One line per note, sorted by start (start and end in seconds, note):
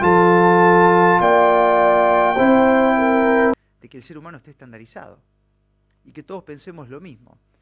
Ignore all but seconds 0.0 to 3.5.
0.00 1.19 F3
0.00 2.35 F4
0.00 1.20 A4
0.00 1.20 A5
1.20 2.37 A#3
1.20 2.35 D5
1.20 3.54 G5
2.35 3.54 C4
2.35 3.54 E4
2.35 2.94 C5
2.97 3.54 A#4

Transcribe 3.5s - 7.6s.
de que el ser humano esté estandarizado y que todos pensemos lo mismo.